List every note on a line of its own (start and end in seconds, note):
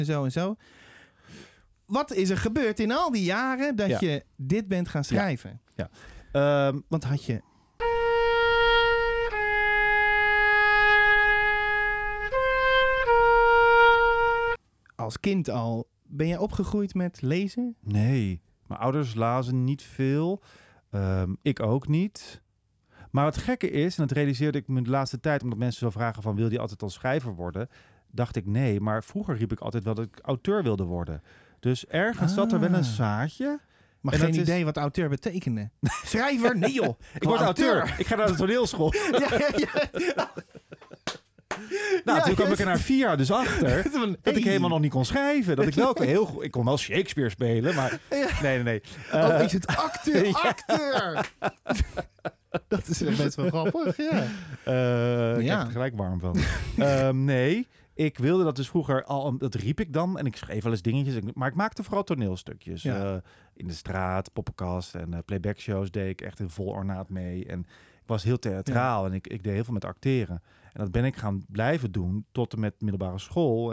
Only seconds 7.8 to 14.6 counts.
7.80 9.30 A#4
9.31 12.31 G#4
12.31 13.06 C5
13.06 14.56 A#4